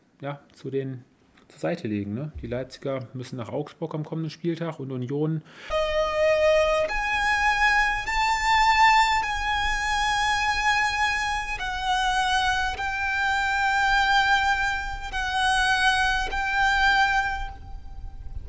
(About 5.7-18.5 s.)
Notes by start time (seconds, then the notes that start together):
5.70 D#5
6.88 G#5
8.06 A5
9.22 G#5
11.59 F#5
12.76 G5
15.11 F#5
16.31 G5